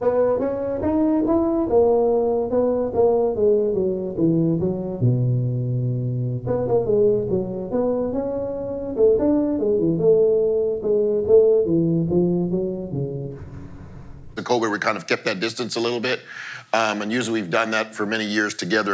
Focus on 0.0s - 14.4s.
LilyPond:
\new Staff \with { instrumentName = "tuba" } { \time 4/4 \tempo 4 = 144 b4 cis'4 dis'4 e'4 | ais2 b4 ais4 | gis4 fis4 e4 fis4 | b,2.~ b,8 b8 |
ais8 gis4 fis4 b4 cis'8~ | cis'4. a8 d'4 gis8 e8 | a2 gis4 a4 | e4 f4 fis4 cis4 | }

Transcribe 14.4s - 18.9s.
of COVID, we kind of kept that distance a little bit. Um, and usually we've done that for many years together